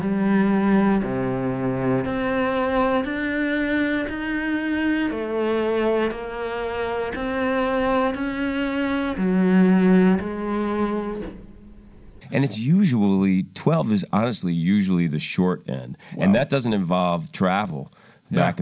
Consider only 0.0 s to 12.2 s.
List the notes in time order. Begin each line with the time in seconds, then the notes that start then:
0.00 G3
1.03 C3
2.04 C4
3.04 D4
4.08 D#4
5.10 A3
6.11 A#3
7.15 C4
8.14 C#4
9.17 F#3
10.19 G#3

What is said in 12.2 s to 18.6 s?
And it's usually 12 is honestly usually the short end. And that doesn't involve travel back Yeah.